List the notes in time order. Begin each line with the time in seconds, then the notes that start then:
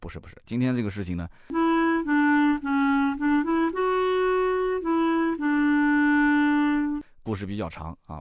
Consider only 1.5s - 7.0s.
1.50 E4
2.04 D4
2.61 C#4
3.17 D4
3.43 E4
3.72 F#4
4.81 E4
5.38 D4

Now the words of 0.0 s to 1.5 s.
不是不是，今天这个事情呢，